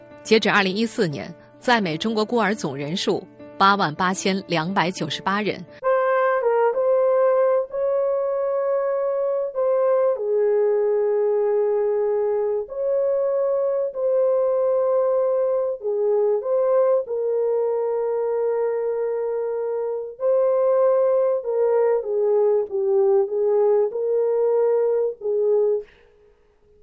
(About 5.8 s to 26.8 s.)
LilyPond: \new Staff \with { instrumentName = "horn" } { \time 4/4 \tempo 4 = 96 c''4 ais'8 c''4. cis''4~ | cis''2 c''4 gis'4~ | gis'2. cis''4~ | cis''4 c''2. |
gis'4 c''4 ais'2~ | ais'2. c''4~ | c''4 ais'4 gis'4 g'4 | gis'4 ais'2 gis'4 | }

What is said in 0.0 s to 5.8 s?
截止二零一四年，在美中国孤儿总人数。八万八千两百九十八人，